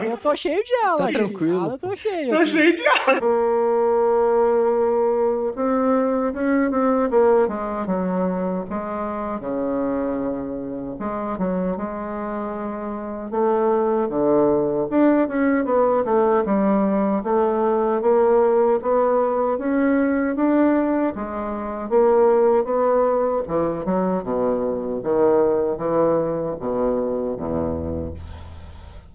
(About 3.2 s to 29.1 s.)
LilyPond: \new Staff \with { instrumentName = "bassoon" } { \time 4/4 \tempo 4 = 77 ais2. c'4 | cis'8 c'8 ais8 gis8 fis4 gis4 | cis2 gis8 fis8 gis4~ | gis4 a4 d4 d'8 cis'8 |
b8 a8 g4 a4 ais4 | b4 cis'4 d'4 gis4 | ais4 b4 e8 fis8 b,4 | dis4 e4 b,4 e,4 | }